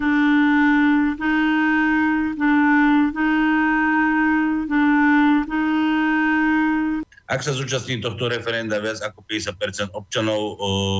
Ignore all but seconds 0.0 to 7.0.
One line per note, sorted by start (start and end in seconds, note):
0.00 1.17 D4
1.18 2.34 D#4
2.36 3.12 D4
3.12 4.67 D#4
4.67 5.45 D4
5.47 7.03 D#4